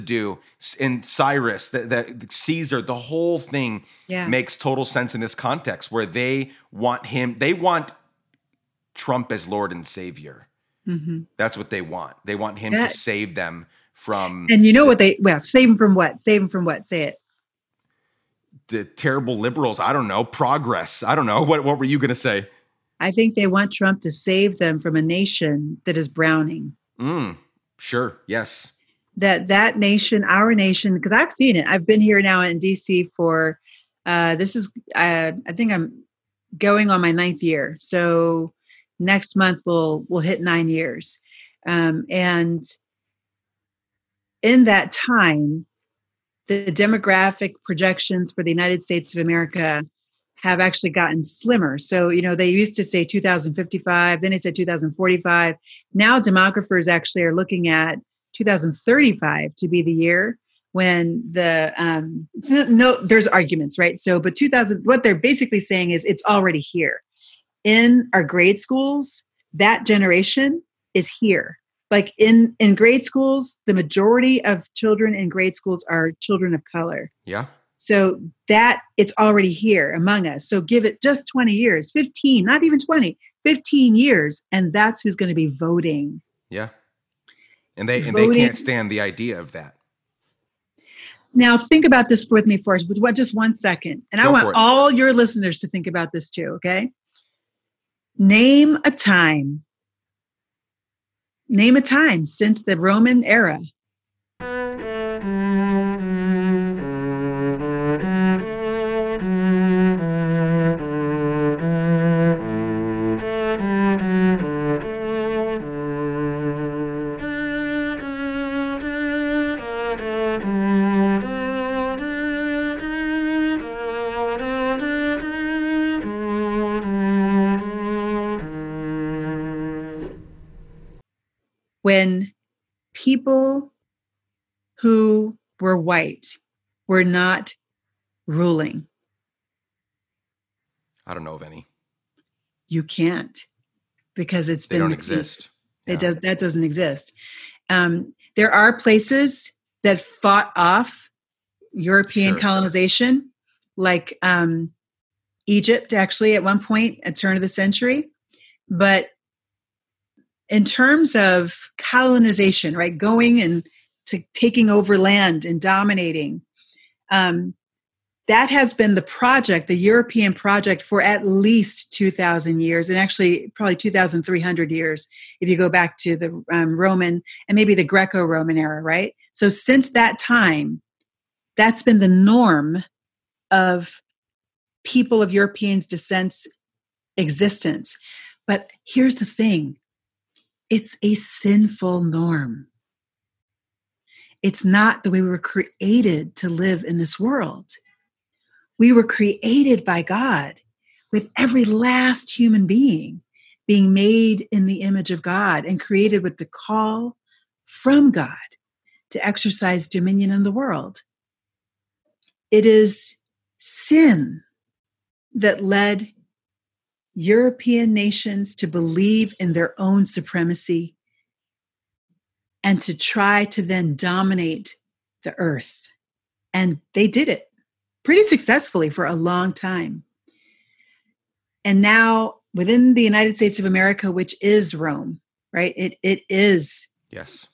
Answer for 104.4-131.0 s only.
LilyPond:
\new Staff \with { instrumentName = "cello" } { \time 4/4 \tempo 4 = 75 b8 a8 g4 fis4 cis4 | d8 fis8 a4 fis4 e4 | d4 e4 a,4 a8 g8 | fis8 d8 a4 d2 |
d'4 cis'4 d'4 ais8 a8 | g4 c'4 d'4 dis'4 | ais4 c'8 d'8 dis'4 gis4 | g4 gis4 dis2 | }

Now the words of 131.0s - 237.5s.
when people who were white were not ruling. I don't know of any. you can't because it's They been They don't exist. Yeah. It does that doesn't exist. Um, there are places that fought off European Sure. colonization, like um, Egypt, actually, at one point, at turn of the century. But in terms of colonization, right, going and to taking over land and dominating, um, that has been the project, the European project, for at least 2,000 years, and actually probably 2,300 years if you go back to the um, Roman and maybe the Greco Roman era, right? So since that time, that's been the norm of people of Europeans' descent's existence. But here's the thing it's a sinful norm. It's not the way we were created to live in this world. We were created by God with every last human being being made in the image of God and created with the call from God to exercise dominion in the world. It is sin that led European nations to believe in their own supremacy and to try to then dominate the earth. And they did it pretty successfully for a long time. And now within the United States of America, which is Rome, right? It it is Yes.